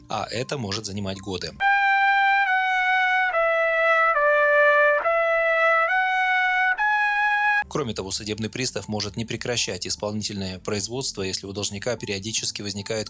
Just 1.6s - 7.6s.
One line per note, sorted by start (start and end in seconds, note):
1.60 2.46 G5
2.46 3.31 F#5
3.32 4.14 E5
4.14 5.00 D5
5.03 5.88 E5
5.88 6.74 F#5
6.77 7.62 G#5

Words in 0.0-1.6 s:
а это может занимать годы.